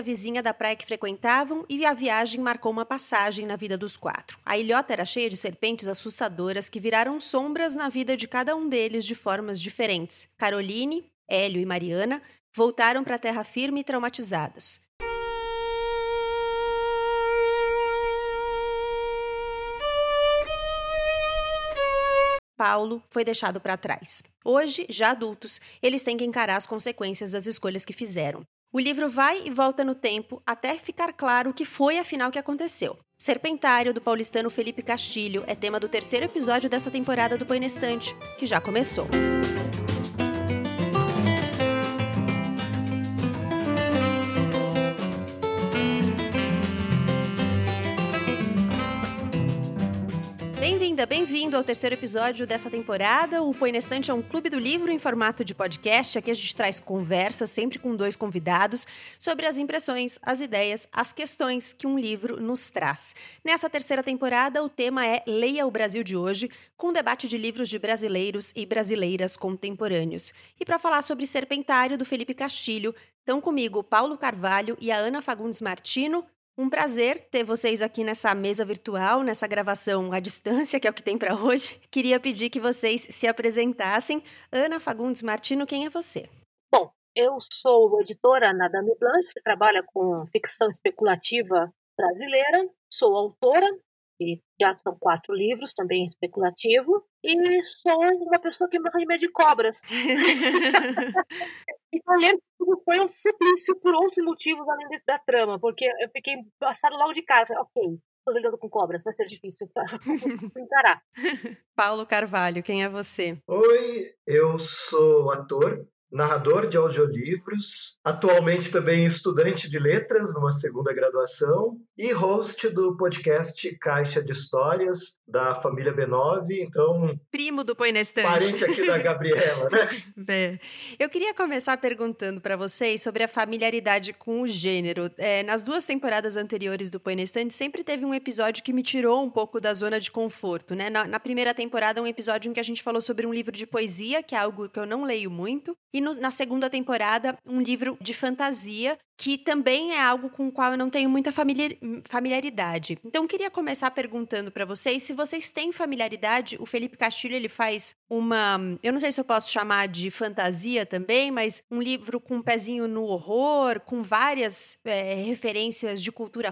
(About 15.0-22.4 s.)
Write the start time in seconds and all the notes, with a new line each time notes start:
15.00 A#4
19.80 D5
20.46 D#5
21.75 C#5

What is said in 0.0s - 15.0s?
avizinha da praia que frequentavam e a viagem marcou uma passagem na vida dos quatro. A ilhota era cheia de serpentes assustadoras que viraram sombras na vida de cada um deles de formas diferentes. Caroline, Hélio e Mariana voltaram para a terra firme e traumatizados.